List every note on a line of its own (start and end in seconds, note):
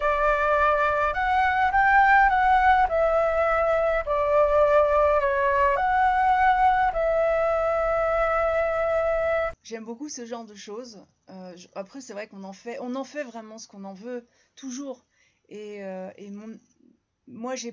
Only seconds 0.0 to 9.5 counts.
0.00 1.13 D5
1.13 1.71 F#5
1.72 2.29 G5
2.29 2.86 F#5
2.88 4.04 E5
4.05 5.20 D5
5.20 5.76 C#5
5.76 6.91 F#5
6.93 9.52 E5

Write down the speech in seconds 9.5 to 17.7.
J'aime beaucoup ce genre de choses. Euh, après c'est vrai qu'on en fait on en fait vraiment ce qu'on en veut toujours. Et, euh, mon, moi j'ai